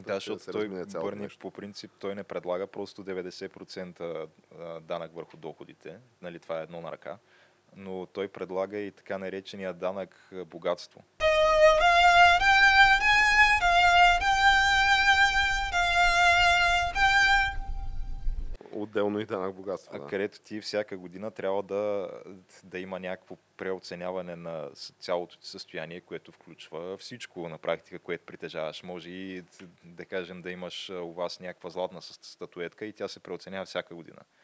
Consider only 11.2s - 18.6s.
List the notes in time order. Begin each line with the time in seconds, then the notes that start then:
11.20 D#5
11.80 F5
12.40 G5
13.00 G#5
13.60 F5
14.20 G5
15.72 F5
16.94 G5